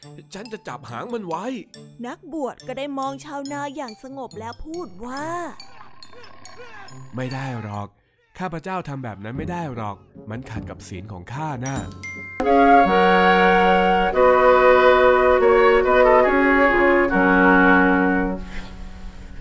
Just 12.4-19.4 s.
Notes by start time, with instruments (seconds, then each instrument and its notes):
12.40 bassoon C#4, clarinet G#4, oboe C#5, flute F5
12.84 bassoon F#3, clarinet A#4, flute F#5
14.12 bassoon B3, clarinet F#4, oboe B4, flute D#5
15.39 bassoon A#3, oboe C#5, flute C#5
15.83 bassoon B3, oboe B4, flute D#5
16.04 oboe A4
16.22 bassoon C#4, oboe G#4, flute C#5
16.68 bassoon C#3, clarinet F4
17.09 bassoon F#3, clarinet C#4, oboe F#4, flute A#4